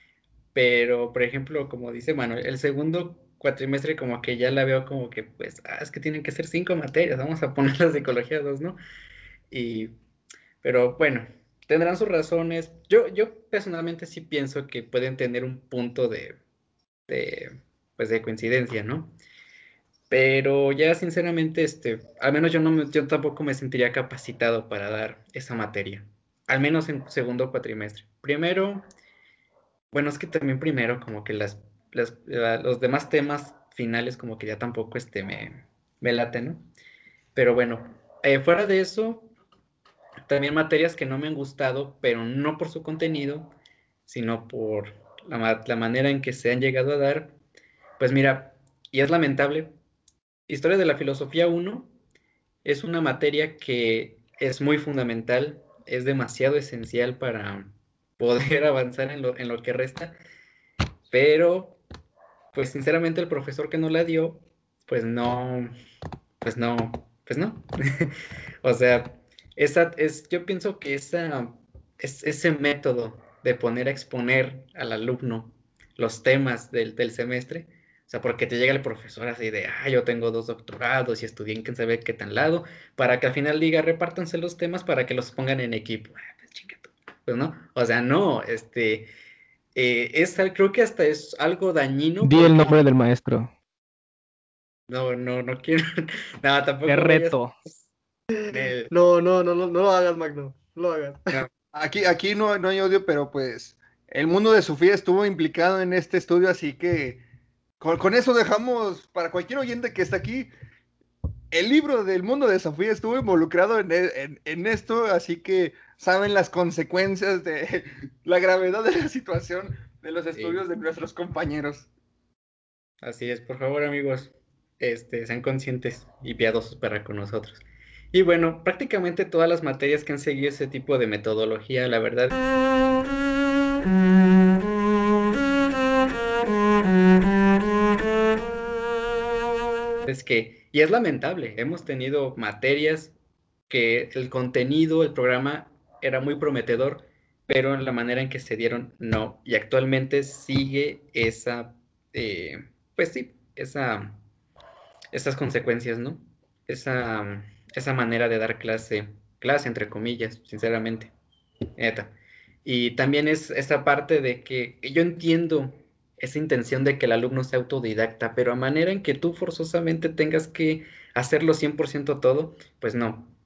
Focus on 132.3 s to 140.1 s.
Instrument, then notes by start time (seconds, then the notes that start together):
cello
132.30 C4
133.05 C#4
133.84 F#3
134.61 G#3
135.34 C#4
135.71 C4
136.10 A#3
136.46 G#3
136.84 F#3
137.23 G3
137.60 G#3
138.00 A3
138.38 A#3